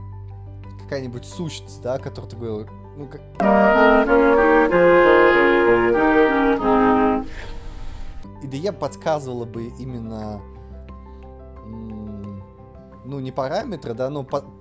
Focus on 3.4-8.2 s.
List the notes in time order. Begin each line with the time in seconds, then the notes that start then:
3.40 G3 A#3 A#4 D#5
3.73 A3 C4
4.04 A#3 C#4 F4 C#5
4.36 D#4 G4
4.68 F3 F4 G#4 C5
5.03 D#3
5.32 C#3 A#4
5.64 A#2
5.92 D#3 D#4 G4
6.27 C#4
6.57 G#2 C4 D#4 G#4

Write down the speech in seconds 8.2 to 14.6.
IDE подсказывала бы именно ну, не параметры, да, но по-